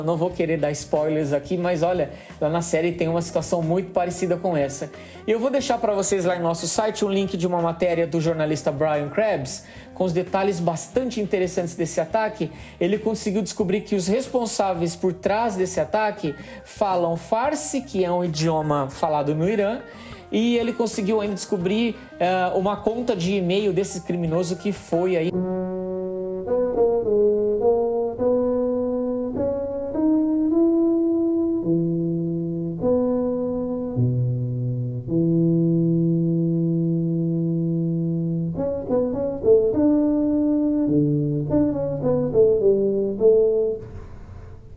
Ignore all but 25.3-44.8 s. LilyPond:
\new Staff \with { instrumentName = "tuba" } { \time 4/4 \tempo 4 = 104 fis2 b8 ais8 gis4 | ais4 b2 cis'4 | dis'4 e'2 e4~ | e4 b2 b,4~ |
b,4 e2.~ | e2. cis'8 b8 | cis'8 a8 d'2 d4 | d'8 cis'8 b8 a8 g4 a4 | }